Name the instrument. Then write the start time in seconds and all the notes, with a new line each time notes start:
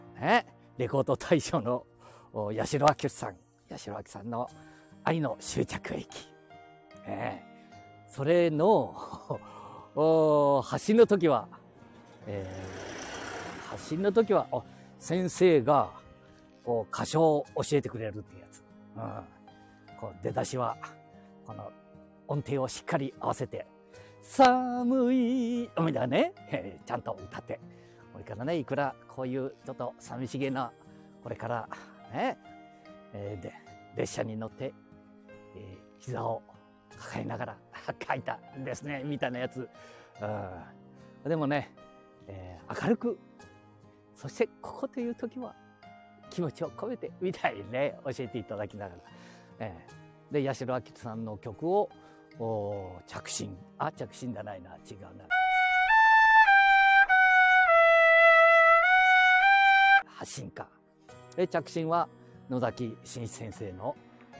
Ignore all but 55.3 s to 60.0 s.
trumpet
55.30 F#5
55.88 A5
56.46 G5
57.08 F#5
57.67 E5
58.82 F#5
59.41 G5